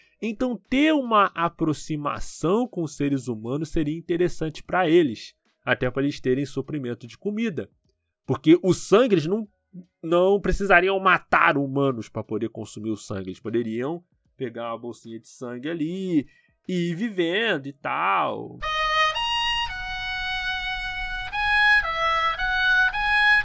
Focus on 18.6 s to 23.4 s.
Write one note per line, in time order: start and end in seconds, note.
18.62 19.14 D#5
19.14 19.68 A#5
19.69 21.31 F#5
21.32 21.83 G#5
21.83 22.37 E5
22.37 22.91 F#5
22.92 23.44 G#5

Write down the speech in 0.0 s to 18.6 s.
Então, ter uma aproximação com os seres humanos seria interessante para eles, até para eles terem suprimento de comida. Porque o sangue eles não não precisariam matar humanos para poder consumir o sangue. Eles poderiam pegar uma bolsinha de sangue ali e ir vivendo e tal.